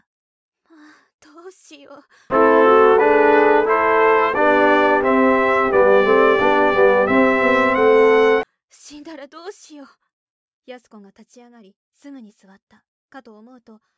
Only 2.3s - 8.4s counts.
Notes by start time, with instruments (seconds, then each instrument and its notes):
2.30 tuba A3, trombone C4, horn E4, trumpet A4
2.65 horn F#4
2.98 trombone D4, horn G#4, trumpet B4
3.64 trombone E4, horn A4, trumpet C5
4.34 tuba B3, trombone D4, horn G4, trumpet D5
5.02 trombone C4, tuba C4, trumpet E5
5.71 tuba G3, trombone B3, trumpet D5
6.04 tuba A3, trombone C4
6.39 tuba B3, trombone D4
6.73 tuba G3, trombone B3
7.06 trombone C4, tuba C4, trumpet E5
7.42 tuba B3
7.74 tuba A3, horn A4, trumpet F#5